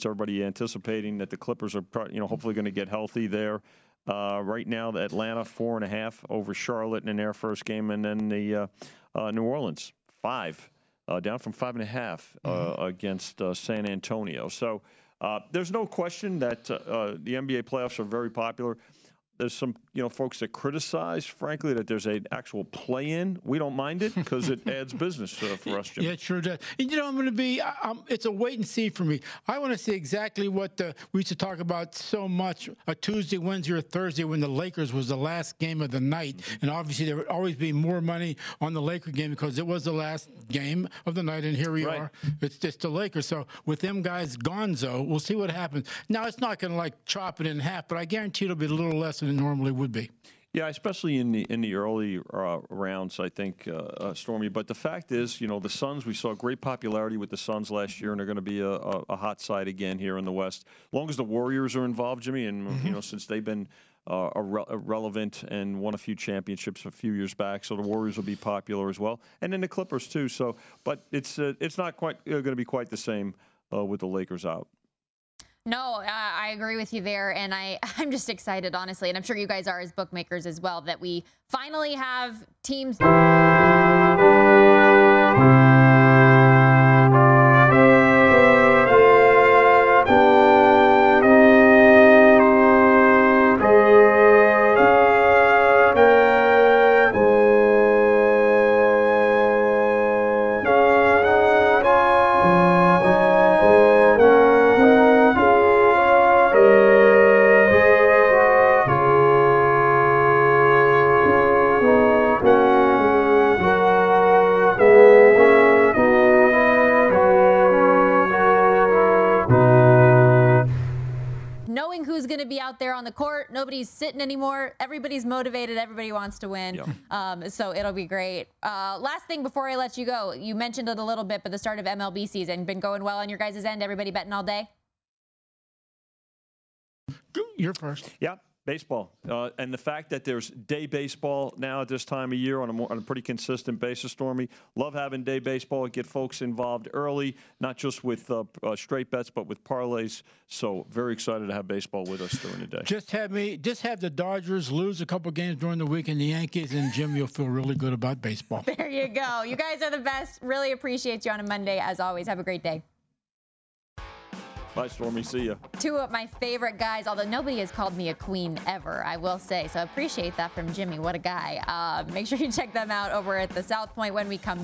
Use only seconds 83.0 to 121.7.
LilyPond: <<
  \new Staff \with { instrumentName = "trumpet" } { \time 4/4 \tempo 4 = 51 c''4 b'4 c''4. d''8 | e''4 f''4 g''4 dis''4 | c''4 dis''4 f''4 g''4 | gis''2. f''8 fis''8 |
gis''2 fis''4 f''4 | dis''2 cis''2~ | cis''4 fis''2 e''4 | dis''4 cis''2 b'4 | }
  \new Staff \with { instrumentName = "horn" } { \time 4/4 g'1 | c''2 g'2~ | g'4 c''4 cis''2 | c''2. gis'4 |
cis''4. c''8 ais'4 gis'8 cis''8~ | cis''4 c''4 gis'2~ | gis'4 fis'8 gis'8 ais'4 gis'4 | fis'8 b'4. ais'4 fis'4 | }
  \new Staff \with { instrumentName = "trombone" } { \time 4/4 e'4 d'4 e'4. f'8 | g'4 f'4 d'4 dis'4~ | dis'4 gis'2 ais'4 | dis'2. cis'8 dis'8 |
f'4 dis'4 cis'8 dis'8 f'4 | ais'4 gis'8 fis'8 f'2~ | f'8 dis'8 cis'4 fis'4 b8 cis'8 | dis'8 e'8 fis'8 cis'8 fis'8 e'8 dis'4 | }
  \new Staff \with { instrumentName = "tuba" } { \time 4/4 e8 f8 g4 c2 | c'8 b8 a4 b4 c'4~ | c'4 gis4 cis'4 ais4 | gis2. cis'4~ |
cis'8 f8 fis8 gis8 ais8 c'8 cis'4 | g4 gis4 cis2 | cis'8 b8 ais8 gis8 fis4 gis8 ais8 | b4 fis2 b,4 | }
>>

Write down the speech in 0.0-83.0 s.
Everybody anticipating that the Clippers are, you know, hopefully going to get healthy there. Uh, right now, the Atlanta four and a half over Charlotte in their first game, and then the uh, uh, New Orleans five, down from five and a half mm-hmm. against San Antonio. So there's no question that the NBA playoffs are very popular there's some you know folks that criticize, frankly, that there's an actual play-in. We don't mind it because it adds business uh, for us, Jim. Yeah, it sure does. And, you know, I'm going to be. I'm, it's a wait and see for me. I want to see exactly what the, we used to talk about so much a Tuesday, Wednesday, or Thursday when the Lakers was the last game of the night, mm-hmm. and obviously there would always be more money on the Laker game because it was the last game of the night, and here we right. are. It's just the Lakers. So with them guys gonzo, we'll see what happens. Now it's not going to like chop it in half, but I guarantee it'll be a little less than it normally would be. Yeah, especially in the in the early uh, rounds, I think, uh, uh, Stormy. But the fact is, you know, the Suns. We saw great popularity with the Suns last year, and they're going to be a, a, a, hot side again here in the West. As long as the Warriors are involved, Jimmy, and mm-hmm. you know, since they've been uh, relevant and won a few championships a few years back, so the Warriors will be popular as well, and then the Clippers too. So, but it's uh, it's not quite uh, going to be quite the same with the Lakers out. No, uh, I agree with you there. And I, I'm just excited, honestly. And I'm sure you guys are as bookmakers as well, that we finally have teams